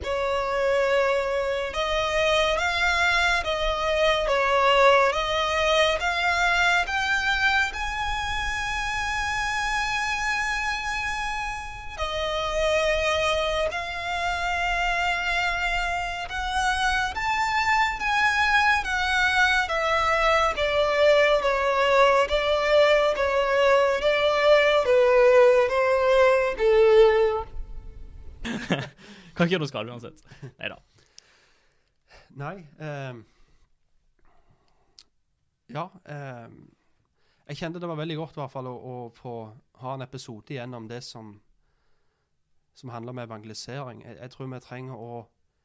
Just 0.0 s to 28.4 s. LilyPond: \new Staff \with { instrumentName = "violin" } { \time 4/4 \tempo 4 = 70 cis''2 dis''4 f''4 | dis''4 cis''4 dis''4 f''4 | g''4 gis''2.~ | gis''2 dis''2 |
f''2. fis''4 | a''4 gis''4 fis''4 e''4 | d''4 cis''4 d''4 cis''4 | d''4 b'4 c''4 a'4 | }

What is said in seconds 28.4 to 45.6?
kan ikke gjøre noe skade uansett. Nei da. Nei um, Ja. Um, jeg kjente det var veldig godt i hvert fall å, å få ha en episode igjennom det som, som handler om evangelisering. Jeg, jeg, tror vi trenger å,